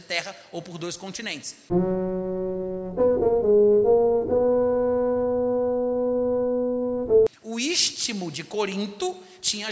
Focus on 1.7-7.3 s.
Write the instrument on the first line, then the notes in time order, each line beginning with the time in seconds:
tuba
1.70 F#3
2.97 B3
3.20 A#3
3.42 G#3
3.84 A#3
4.29 B3
7.08 A3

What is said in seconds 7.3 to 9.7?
O istmo de Corinto tinha